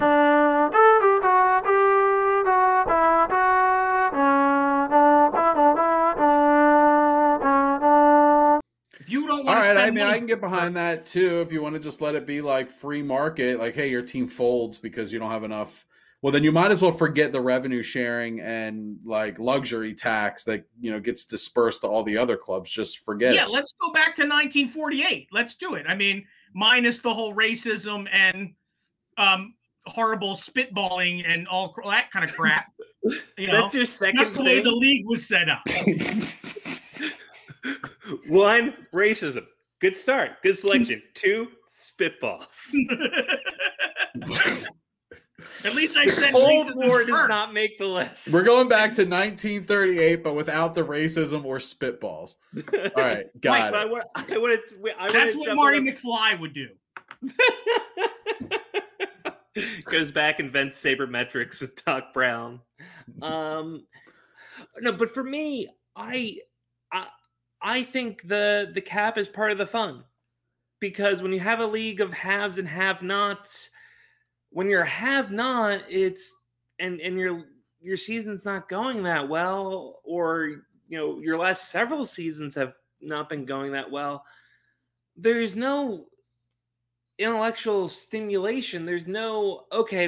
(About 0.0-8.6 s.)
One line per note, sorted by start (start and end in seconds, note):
0.00 0.72 D4
0.73 1.00 A4
1.00 1.21 G4
1.22 1.63 F#4
1.64 2.45 G4
2.45 2.86 F#4
2.88 3.29 E4
3.30 4.12 F#4
4.12 4.90 C#4
4.90 5.31 D4
5.36 5.55 E4
5.55 5.75 D4
5.75 6.16 E4
6.17 7.40 D4
7.42 7.80 C#4
7.80 8.61 D4